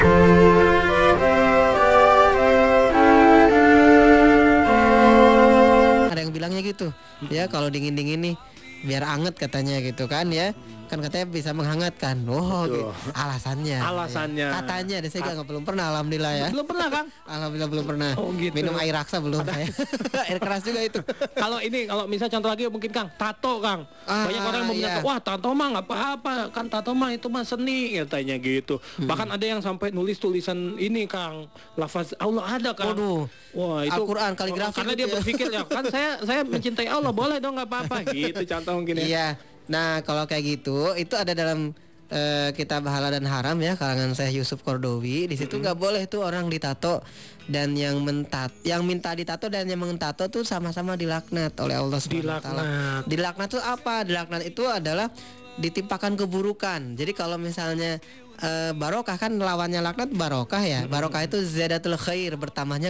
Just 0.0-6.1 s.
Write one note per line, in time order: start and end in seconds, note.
0.00 0.59 F3
0.00 1.15 F4
0.00 0.85 A4
0.00 0.88 C5
0.59 1.17 F4
0.87 1.16 B4
0.87 1.17 D5
1.16 1.75 C4
1.16 2.90 G4
1.16 1.76 C5
1.16 1.72 E5
1.72 2.33 B3
1.72 2.31 D5
1.72 2.33 D5
2.33 2.91 C4
2.33 2.91 C5
2.33 2.92 E5
2.90 3.49 C#4
2.90 3.48 E4
2.90 4.63 A4
2.90 3.50 G5
3.49 4.65 D4
3.49 6.10 F5
4.63 6.10 A3
4.63 6.10 C4
4.63 6.09 C5